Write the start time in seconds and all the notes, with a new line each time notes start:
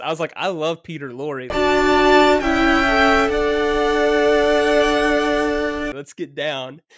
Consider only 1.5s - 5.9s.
1.50 D4 F#4 D5 A5
2.40 C#4 E4 E5 G5
2.87 A4
3.28 D4 D5 F#5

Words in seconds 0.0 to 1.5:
I was like, I love Peter Lorre.